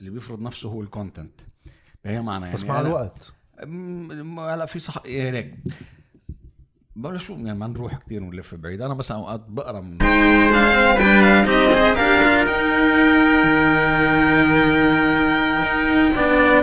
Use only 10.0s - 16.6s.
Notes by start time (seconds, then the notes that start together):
10.00 G#3 D#4 C5 G5
10.51 D4 F5
10.71 C4
10.94 G3 B4 G5
11.03 D4
11.21 F5
11.44 C4 D#4 G4
11.50 D#5
11.73 G#4 C5
11.95 D4 G4 A#4 F5
12.24 F4
12.46 D#4 G5
13.43 D#3
15.62 D#4
16.15 B3 D4 D5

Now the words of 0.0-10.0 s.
اللي بيفرض نفسه هو الكونتنت بهي معنى يعني بس مع الوقت. هلأ في صح إيه هيك. بلا شو يعني ما نروح كتير ونلف بعيد. أنا مثلا أوقات بقرأ من